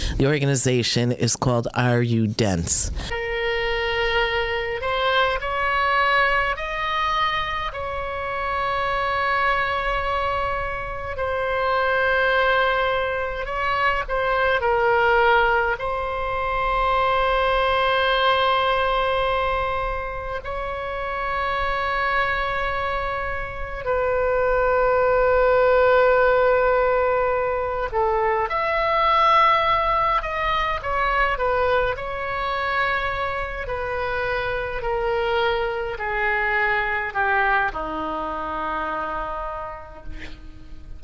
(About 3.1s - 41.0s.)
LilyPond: \new Staff \with { instrumentName = "oboe" } { \time 4/4 \tempo 4 = 52 ais'4. c''8 cis''4 dis''4 | cis''2. c''4~ | c''4 cis''8 c''8 ais'4 c''4~ | c''2. cis''4~ |
cis''2 b'2~ | b'4. a'8 e''4. dis''8 | cis''8 b'8 cis''4. b'4 ais'8~ | ais'8 gis'4 g'8 dis'2 | }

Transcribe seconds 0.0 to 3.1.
the organization is called Are You Dense?